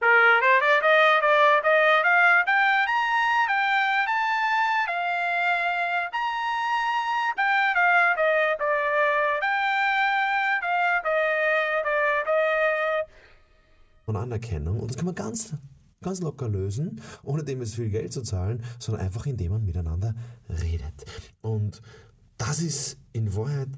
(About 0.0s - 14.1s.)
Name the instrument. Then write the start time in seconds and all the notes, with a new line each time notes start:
trumpet
0.01 A#4
0.41 C5
0.60 D5
0.81 D#5
1.21 D5
1.63 D#5
2.03 F5
2.46 G5
2.86 A#5
3.47 G5
4.06 A5
4.87 F5
6.12 A#5
7.36 G5
7.75 F5
8.16 D#5
8.59 D5
9.41 G5
10.61 F5
11.04 D#5
11.84 D5
12.25 D#5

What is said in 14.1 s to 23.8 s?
und Anerkennung und das kann man ganz ganz locker lösen, ohne dem es viel Geld zu zahlen, sondern einfach indem man miteinander redet. Und das ist in Wahrheit